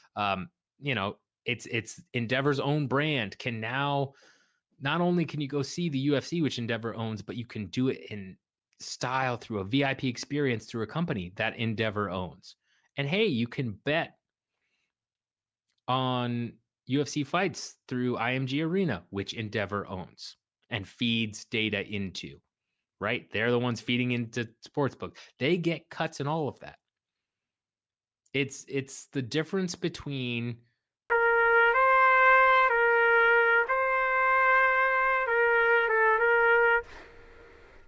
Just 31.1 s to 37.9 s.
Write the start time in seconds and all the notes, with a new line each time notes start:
31.10 A#4
31.74 C5
32.69 A#4
33.68 C5
35.27 A#4
35.88 A4
36.19 A#4